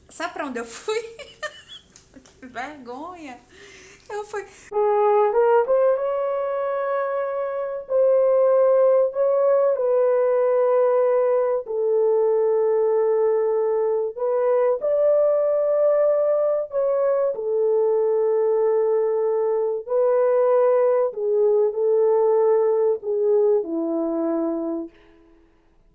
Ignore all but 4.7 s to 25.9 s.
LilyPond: \new Staff \with { instrumentName = "horn" } { \time 4/4 \tempo 4 = 95 gis'4 ais'8 c''8 cis''2~ | cis''4 c''2 cis''4 | b'2. a'4~ | a'2. b'4 |
d''2. cis''4 | a'1 | b'2 gis'4 a'4~ | a'4 gis'4 e'2 | }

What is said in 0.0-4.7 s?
Sabe pra onde eu fui? que vergonha. Eu fui.